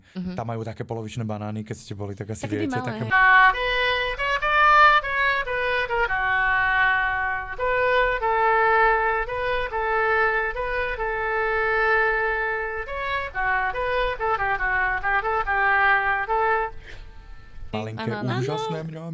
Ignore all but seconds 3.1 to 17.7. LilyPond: \new Staff \with { instrumentName = "oboe" } { \time 4/4 \tempo 4 = 141 fis'4 b'4. cis''8 d''4~ | d''8 cis''4 b'4 ais'8 fis'4~ | fis'2~ fis'8 b'4. | a'2~ a'8 b'4 a'8~ |
a'4. b'4 a'4.~ | a'2. cis''4 | fis'4 b'4 a'8 g'8 fis'4 | g'8 a'8 g'2 a'4 | }